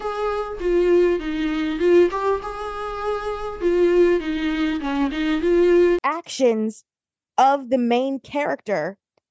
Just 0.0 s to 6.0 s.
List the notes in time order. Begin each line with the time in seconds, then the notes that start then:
0.00 G#4
0.60 F4
1.19 D#4
1.79 F4
2.10 G4
2.42 G#4
3.61 F4
4.19 D#4
4.80 C#4
5.11 D#4
5.41 F4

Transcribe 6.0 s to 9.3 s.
actions of the main character